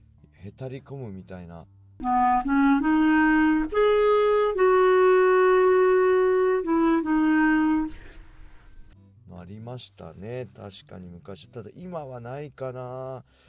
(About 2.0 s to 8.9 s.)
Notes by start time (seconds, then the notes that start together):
2.00 B3
2.44 C#4
2.80 D#4
3.71 G#4
4.55 F#4
6.63 E4
7.02 D#4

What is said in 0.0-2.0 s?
へたり込むみたいな